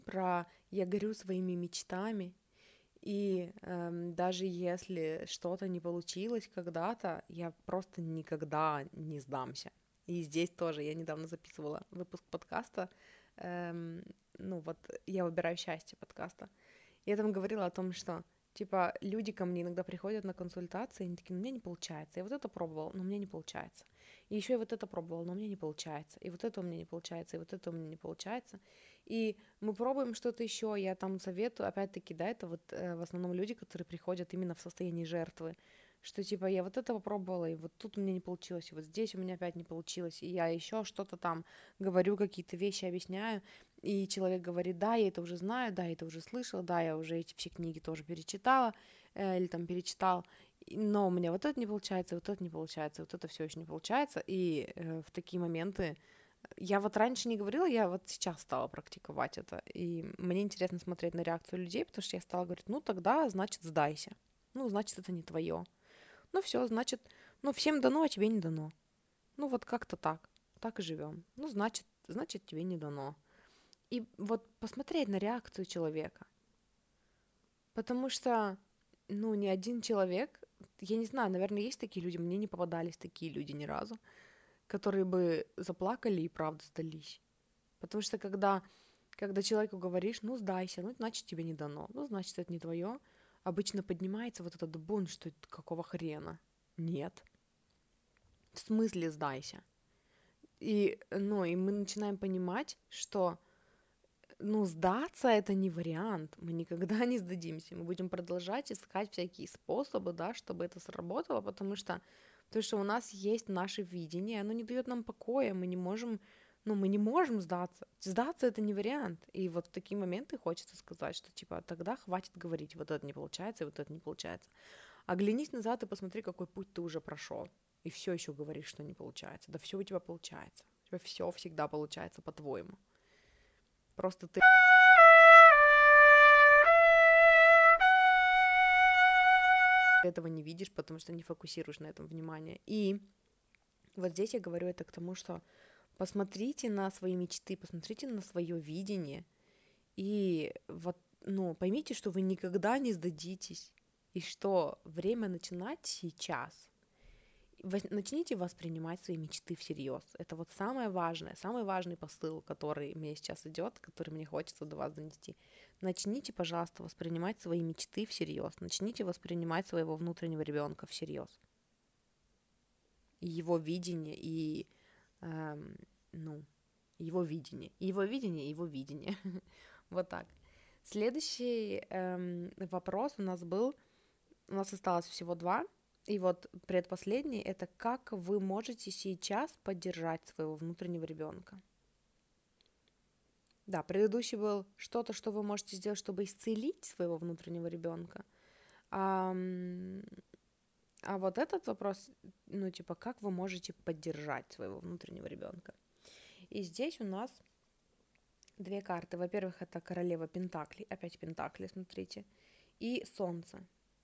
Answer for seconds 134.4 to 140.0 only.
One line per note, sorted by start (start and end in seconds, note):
134.40 134.97 F#5
134.97 135.51 E5
135.51 136.64 D5
136.64 137.78 E5
137.79 140.03 F#5